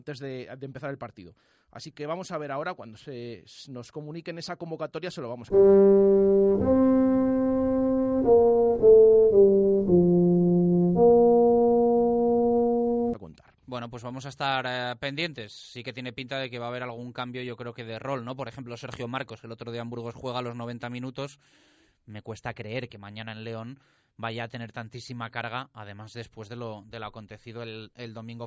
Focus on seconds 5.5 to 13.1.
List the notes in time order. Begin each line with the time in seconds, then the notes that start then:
5.50 G3
6.60 C4
8.24 A#3
8.80 A3
9.31 G3
9.87 F3
10.95 A#3